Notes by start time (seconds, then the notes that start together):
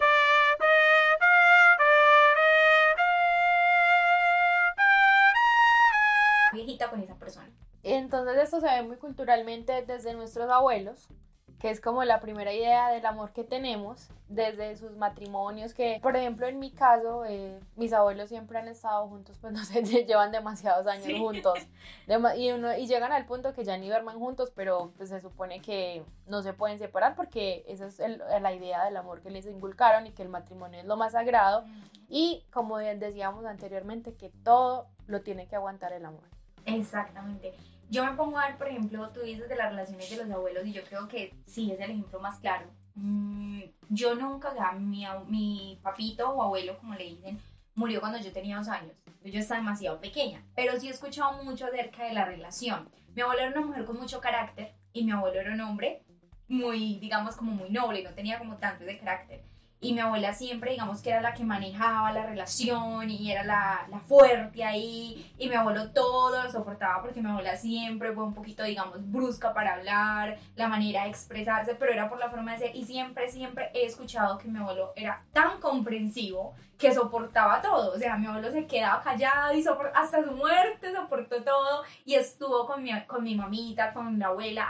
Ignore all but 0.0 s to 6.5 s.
0.00 D5
0.60 D#5
1.20 F5
1.78 D5
2.35 D#5
2.97 F5
4.77 G5
5.34 A#5
5.92 G#5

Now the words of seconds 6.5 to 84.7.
viejita con esa persona. Entonces esto se ve muy culturalmente desde nuestros abuelos, que es como la primera idea del amor que tenemos desde sus matrimonios, que por ejemplo en mi caso, eh, mis abuelos siempre han estado juntos, pues no sé, llevan demasiados años juntos y, uno, y llegan al punto que ya ni duerman juntos, pero pues se supone que no se pueden separar porque esa es la idea del amor que les inculcaron y que el matrimonio es lo más sagrado y como decíamos anteriormente, que todo lo tiene que aguantar el amor. Exactamente. Yo me pongo a ver, por ejemplo, tú dices de las relaciones de los abuelos y yo creo que sí es el ejemplo más claro. Mm, yo nunca, o sea, mi, mi papito o abuelo, como le dicen, murió cuando yo tenía dos años. Yo estaba demasiado pequeña, pero sí he escuchado mucho acerca de la relación. Mi abuelo era una mujer con mucho carácter y mi abuelo era un hombre muy, digamos, como muy noble, no tenía como tanto de carácter y mi abuela siempre, digamos que era la que manejaba la relación y era la, fuerte ahí y mi abuelo todo lo soportaba porque mi abuela siempre fue un poquito, digamos, brusca para hablar, la manera de expresarse, pero era por la forma de ser y siempre, siempre he escuchado que mi abuelo era tan comprensivo que soportaba todo, o sea, mi abuelo se quedaba callado y hasta su muerte soportó todo y estuvo con mi, con mi mamita, con la abuela